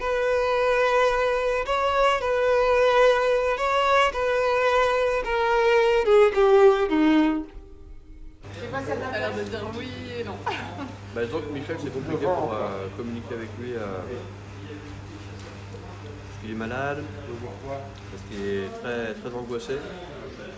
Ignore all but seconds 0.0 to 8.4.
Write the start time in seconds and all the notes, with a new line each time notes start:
0.00 B4
1.66 C#5
2.21 B4
3.57 C#5
4.13 B4
5.24 A#4
6.05 G#4
6.34 G4
6.89 D#4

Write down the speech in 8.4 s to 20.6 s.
T'as l'air de dire oui et non. Bah, disons que Michel, c'est compliqué pour euh, communiquer avec lui. euh, parce qu'il est malade, parce qu'il est très, très angoissé.